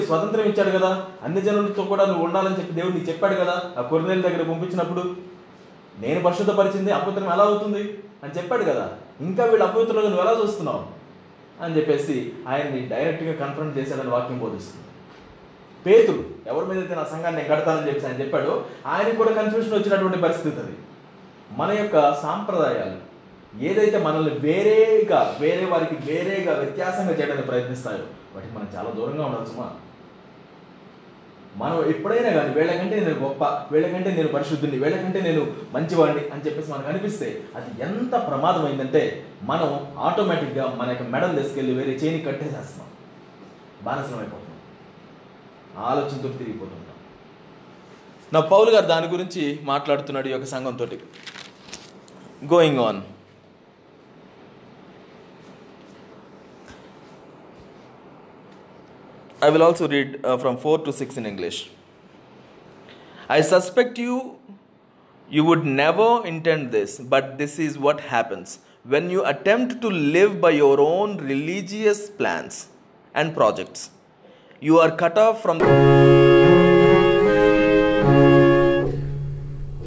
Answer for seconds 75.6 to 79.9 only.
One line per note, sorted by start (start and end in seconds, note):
75.60 76.45 C#3
75.60 77.24 F4
75.60 78.80 G#4
75.60 77.24 C#5
76.45 76.85 F3
76.86 77.24 F#3
77.24 78.02 G#3
77.24 78.05 D#4
77.24 78.04 C5
78.02 78.82 C#3
78.02 78.86 F4
78.02 78.86 C#5